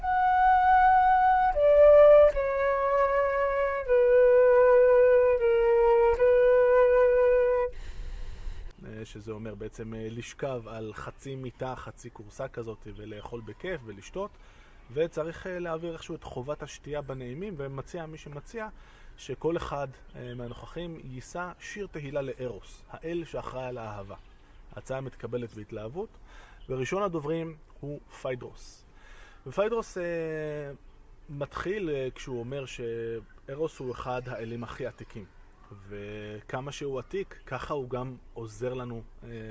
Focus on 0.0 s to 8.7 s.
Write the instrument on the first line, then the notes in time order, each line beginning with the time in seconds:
flute
0.00 F#5
1.54 D5
2.33 C#5
3.86 B4
5.39 A#4
6.17 B4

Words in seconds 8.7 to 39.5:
אה, שזה אומר בעצם לשכב על חצי מיטה, חצי כורסה כזאת ולאכול בכיף ולשתות, וצריך להעביר איכשהו את חובת השתייה בנעימים, ומציע מי שמציע שכל אחד מהנוכחים יישא שיר תהילה לארוס, האל שאחראי על האהבה. ההצעה מתקבלת בהתלהבות, וראשון הדוברים הוא פיידרוס. ופיידרוס מתחיל אה, כשהוא אומר שארוס הוא אחד האלים הכי עתיקים. וכמה שהוא עתיק, ככה הוא גם עוזר לנו אה,